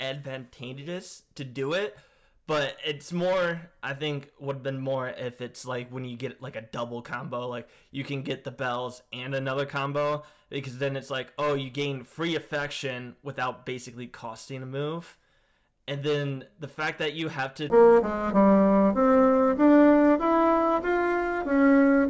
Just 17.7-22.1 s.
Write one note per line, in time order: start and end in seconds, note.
17.70 18.01 A#3
18.02 18.32 G#3
18.32 18.94 G3
18.94 19.56 C4
19.56 20.19 D4
20.19 20.81 E4
20.82 21.45 F4
21.45 22.08 C#4